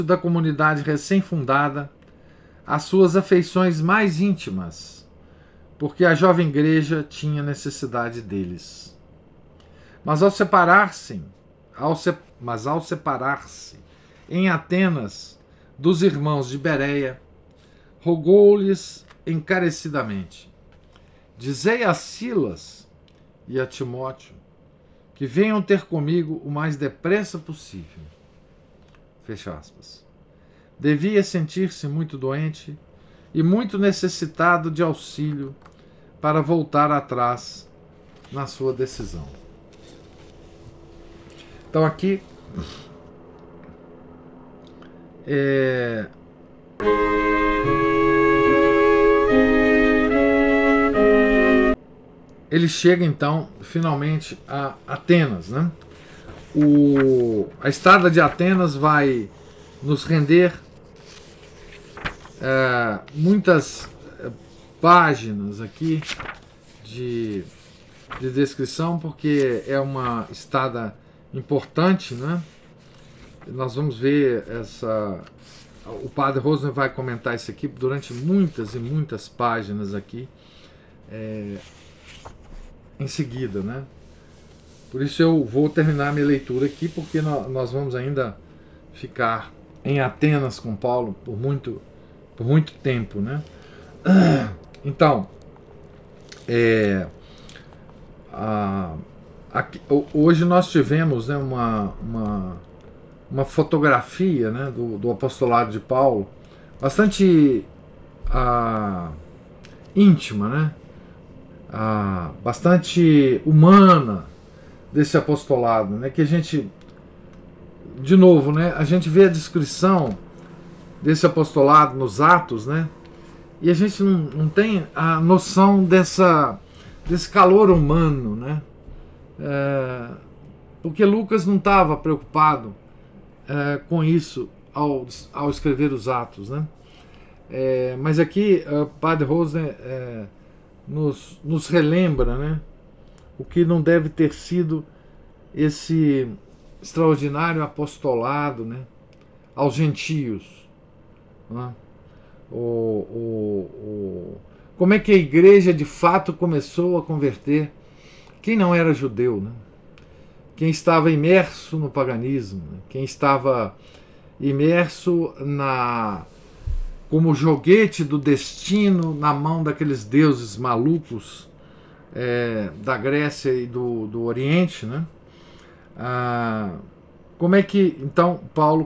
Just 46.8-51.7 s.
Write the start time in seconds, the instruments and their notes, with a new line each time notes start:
46.80 tuba G#3, viola D#4 G#4, trumpet C5
47.64 tuba C#3, viola E4, trumpet C#5
48.47 tuba C#4
49.26 tuba C4, viola D#4, trumpet D#5
50.09 tuba C#4, viola C#4, trumpet E5
50.93 tuba G#3, viola C4, trumpet D#5
51.32 viola F#4